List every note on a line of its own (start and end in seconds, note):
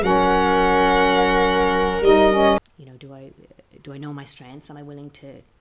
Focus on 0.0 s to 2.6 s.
0.00 2.01 F#3
0.00 2.00 C#4
0.00 2.58 A#4
0.00 2.03 F#5
2.01 2.58 G3
2.01 2.31 D#4
2.01 2.58 D#5
2.31 2.58 C#4